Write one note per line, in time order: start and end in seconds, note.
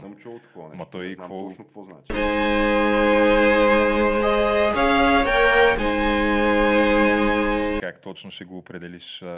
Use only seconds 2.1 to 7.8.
2.10 4.73 G#3
2.10 4.17 D#4
2.10 4.72 C5
2.10 4.21 G#5
4.21 5.25 G#4
4.21 4.73 D#5
4.74 5.24 C#4
4.74 5.77 C#5
4.74 5.25 F5
5.24 5.76 A#3
5.24 5.77 A#4
5.24 5.77 G5
5.77 7.80 G#3
5.77 7.80 D#4
5.77 7.80 C5
5.77 7.80 G#5